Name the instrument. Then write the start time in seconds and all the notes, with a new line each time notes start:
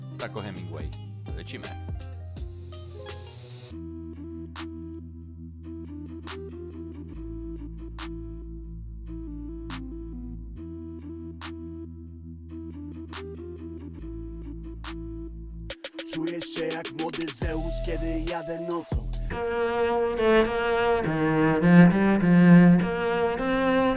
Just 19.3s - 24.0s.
cello
19.32 A#3
20.17 A3
20.45 A#3
21.06 D#3
21.61 F3
21.91 G3
22.21 F3
22.82 A#3
23.38 C4